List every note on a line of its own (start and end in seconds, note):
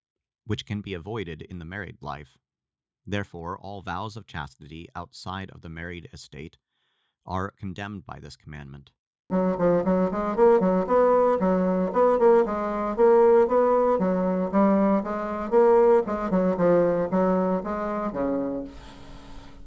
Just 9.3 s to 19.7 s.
9.30 9.56 F#3
9.58 9.83 F3
9.84 10.10 F#3
10.11 10.36 G#3
10.36 10.60 A#3
10.60 10.86 F#3
10.86 11.38 B3
11.39 11.91 F#3
11.93 12.18 B3
12.18 12.44 A#3
12.45 12.96 G#3
12.96 13.47 A#3
13.47 13.99 B3
13.99 14.50 F#3
14.51 15.03 G3
15.03 15.50 G#3
15.50 16.02 A#3
16.06 16.30 G#3
16.30 16.56 F#3
16.57 17.08 F3
17.11 17.62 F#3
17.63 18.12 G#3
18.12 18.64 C#3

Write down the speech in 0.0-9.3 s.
which can be avoided in the married life. Therefore, all vows of chastity outside of the married estate are condemned by this commandment.